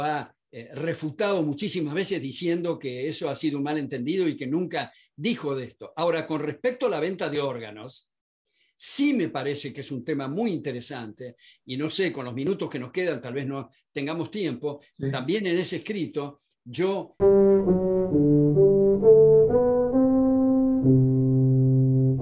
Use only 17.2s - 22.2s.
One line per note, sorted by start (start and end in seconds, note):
17.20 17.64 G3
17.66 18.11 F#3
18.11 18.54 D3
18.54 18.99 G3
19.02 19.47 A3
19.49 19.92 B3
19.92 20.82 C4
20.82 22.19 C3